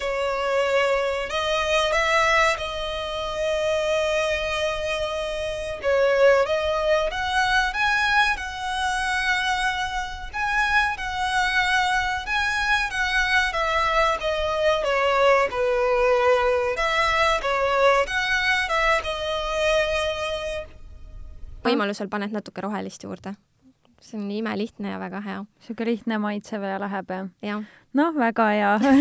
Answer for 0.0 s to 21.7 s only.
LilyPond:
\new Staff \with { instrumentName = "violin" } { \time 4/4 \tempo 4 = 93 cis''2 dis''4 e''4 | dis''1~ | dis''4 cis''4 dis''4 fis''4 | gis''4 fis''2. |
gis''4 fis''2 gis''4 | fis''4 e''4 dis''4 cis''4 | b'2 e''4 cis''4 | fis''4 e''8 dis''2~ dis''8 | }